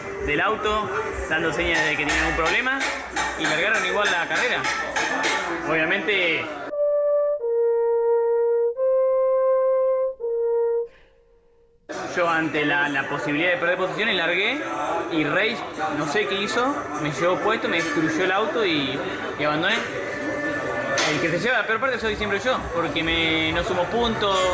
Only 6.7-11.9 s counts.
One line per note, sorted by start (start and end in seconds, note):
6.70 7.40 D5
7.40 8.75 A#4
8.75 10.15 C5
10.19 10.89 A#4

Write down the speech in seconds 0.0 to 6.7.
del auto, dando señas de que tenían algún problema y largaron igual la carrera. Obviamente